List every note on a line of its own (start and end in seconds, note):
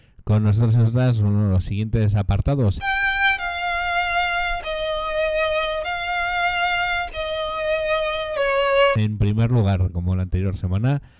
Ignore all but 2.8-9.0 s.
2.80 3.38 G5
3.38 4.62 F5
4.63 5.84 D#5
5.84 7.08 F5
7.13 8.36 D#5
8.36 8.95 C#5